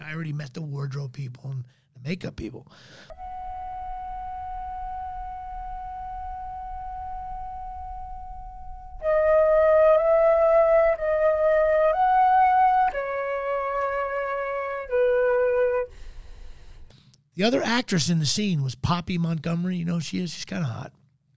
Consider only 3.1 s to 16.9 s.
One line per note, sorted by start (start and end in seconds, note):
3.10 9.00 F#5
9.01 9.97 D#5
9.97 10.96 E5
10.96 11.92 D#5
11.92 12.90 F#5
12.92 14.89 C#5
14.89 15.87 B4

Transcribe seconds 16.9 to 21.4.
The other actress in the scene was Poppy Montgomery. You know she is. She's kind of hot,